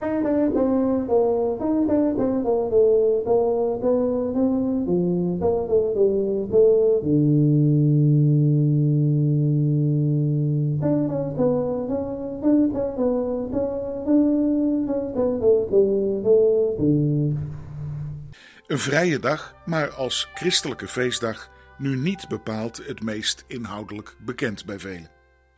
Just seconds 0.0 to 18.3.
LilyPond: \new Staff \with { instrumentName = "tuba" } { \time 4/4 \tempo 4 = 111 dis'8 d'8 c'4 ais4 dis'8 d'8 | c'8 ais8 a4 ais4 b4 | c'4 f4 ais8 a8 g4 | a4 d2.~ |
d1 | d'8 cis'8 b4 cis'4 d'8 cis'8 | b4 cis'4 d'4. cis'8 | b8 a8 g4 a4 d4 | }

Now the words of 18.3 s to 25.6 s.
Een vrije dag, maar als christelijke feestdag nu niet bepaald het meest inhoudelijk bekend bij velen.